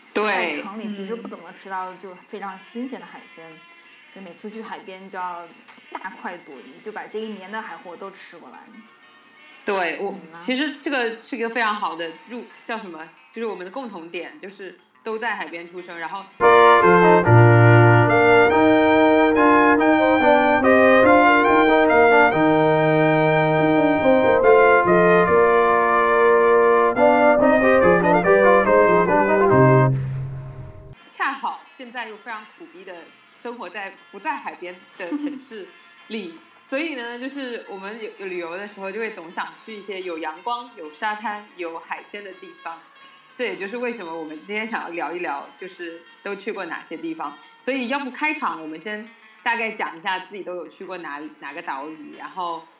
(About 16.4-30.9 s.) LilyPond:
<<
  \new Staff \with { instrumentName = "trumpet" } { \time 4/4 \tempo 4 = 142 d''4 c''4 ais'2 | f''4 g''2 gis''4 | g''2 dis''4 f''4 | g''4 f''4 g''2~ |
g''2. f''4 | dis''4 d''2.~ | d''4 f''4 dis''4 d''8 dis''16 f''16 | d''4 c''4 b'4 c''4 | }
  \new Staff \with { instrumentName = "horn" } { \time 4/4 ais'4 a'4 f'2 | ais'1~ | ais'8 c''8 d''4 c''4. ais'8~ | ais'1~ |
ais'2 c''2 | a'4 ais'2.~ | ais'4 d''4. c''4 b'16 a'16 | b'4 c''8 gis'8 g'2 | }
  \new Staff \with { instrumentName = "trombone" } { \time 4/4 f'4. dis'8 d'2~ | d'4 dis'2 f'4 | dis'4 d'4 g'4 f'4~ | f'8 dis'4 d'8 dis'2~ |
dis'2. f'4~ | f'1~ | f'4 d'4 dis'8 g'8 gis'8 d'8 | g'8 f'8 dis'4 d'8 dis'16 f'16 dis'4 | }
  \new Staff \with { instrumentName = "tuba" } { \time 4/4 ais4 f4 ais,2 | ais4 dis'2 d'4 | dis'4 b4 c'4 d'4 | dis'4 ais4 dis2~ |
dis4 dis'8 d'8 c'8 ais8 a4 | f4 ais2.~ | ais4 b4 c'4 f4 | g4 gis8 f8 g4 c4 | }
>>